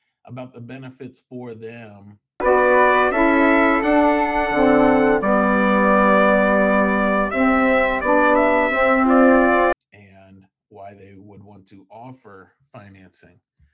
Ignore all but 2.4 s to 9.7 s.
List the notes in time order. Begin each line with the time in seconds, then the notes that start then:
2.40 B3 F#4 B4 D5
3.10 C#4 E4 A4 E5
3.82 D4 F#5
4.50 D3 C4
5.21 G3 B3 G4 D5
7.30 C4 E5
8.00 B3 D4 D5
8.35 E5
8.70 C4
9.04 F4 D5